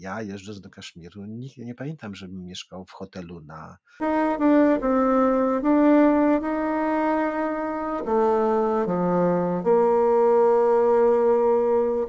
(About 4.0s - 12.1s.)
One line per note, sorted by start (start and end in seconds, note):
4.00 4.38 D#4
4.38 4.79 D4
4.80 5.61 C4
5.62 6.41 D4
6.41 8.03 D#4
8.05 8.86 A3
8.86 9.63 F3
9.63 12.06 A#3